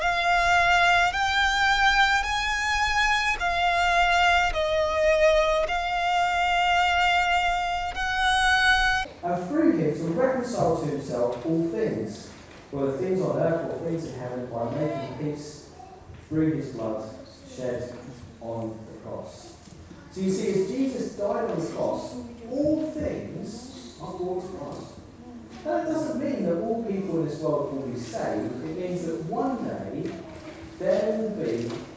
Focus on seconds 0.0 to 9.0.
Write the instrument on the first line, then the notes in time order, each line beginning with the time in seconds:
violin
0.00 F5
1.13 G5
2.23 G#5
3.39 F5
4.53 D#5
5.68 F5
7.94 F#5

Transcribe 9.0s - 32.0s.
and through him to reconcile to himself all things, whether things on earth or things in heaven, by making peace through his blood shed on the cross. So you see, as Jesus died on the cross, all things are brought to cross. That doesn't mean that all people in this world will be saved. It means that one day there will be